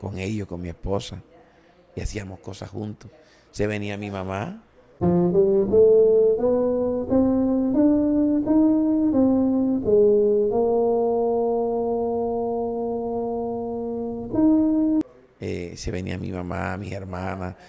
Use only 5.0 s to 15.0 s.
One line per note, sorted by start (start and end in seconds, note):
5.01 5.32 F3
5.32 5.67 G3
5.70 6.38 A3
6.38 7.07 B3
7.09 7.74 C4
7.74 8.43 D4
8.45 9.12 D#4
9.12 9.81 C4
9.85 10.50 G#3
10.50 14.30 A#3
14.33 15.01 D#4